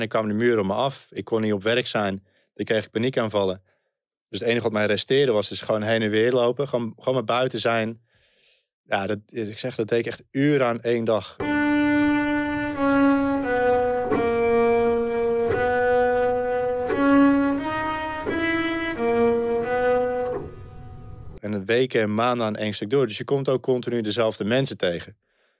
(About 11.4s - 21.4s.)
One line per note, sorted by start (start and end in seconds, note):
11.40 12.75 D4
12.75 13.43 C#4
13.43 14.11 B3
14.14 15.52 A#3
15.52 16.90 B3
16.92 17.58 C#4
17.58 18.27 D#4
18.28 18.96 E4
18.96 19.64 A#3
19.64 20.33 B3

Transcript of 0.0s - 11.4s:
Ik kwam de muren om me af. Ik kon niet op werk zijn. Dan kreeg ik paniekaanvallen. Dus het enige wat mij resteerde was dus gewoon heen en weer lopen. Gewoon, gewoon maar buiten zijn. Ja, dat, ik zeg, dat deed ik echt uren aan één dag.